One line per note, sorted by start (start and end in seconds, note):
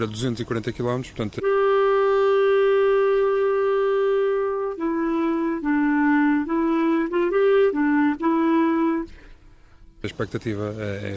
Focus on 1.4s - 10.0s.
1.40 4.77 G4
4.77 5.61 E4
5.61 6.45 D4
6.45 7.09 E4
7.10 7.30 F4
7.30 7.72 G4
7.72 8.15 D4
8.20 9.04 E4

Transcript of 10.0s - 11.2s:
a expectativa é,